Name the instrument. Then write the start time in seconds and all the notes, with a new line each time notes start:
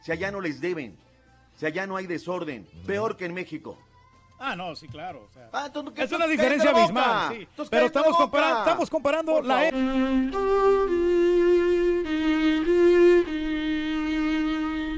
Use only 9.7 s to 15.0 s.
viola
9.71 C4
10.32 G4
10.87 F4
12.04 D#4
12.65 F4
13.26 D#4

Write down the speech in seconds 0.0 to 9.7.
Si allá no les deben, si allá no hay desorden, peor que en México. Ah, no, sí, claro. o sea, Ah, es una diferencia abismal, sí. Pero estamos, compara- estamos comparando la.